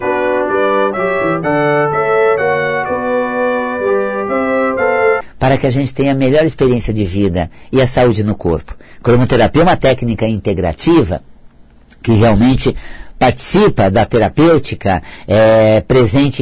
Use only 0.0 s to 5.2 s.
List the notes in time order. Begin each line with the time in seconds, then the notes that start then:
0.00 B3 D4 F#4 B4
0.48 G3 B4 D5
0.91 F#3 G4 C#5 E5
1.20 E3
1.42 D3 A4 D5 F#5
1.91 A3 C#5 E5
2.37 A#3 F#4 F#5
2.85 B3 B4 D5
3.79 G3
3.86 G4
4.27 C4 C5 E5
4.76 B3 A4 F5
5.00 A3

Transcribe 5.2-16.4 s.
para que a gente tenha a melhor experiência de vida e a saúde no corpo. Cromoterapia é uma técnica integrativa que realmente participa da terapêutica, é, presente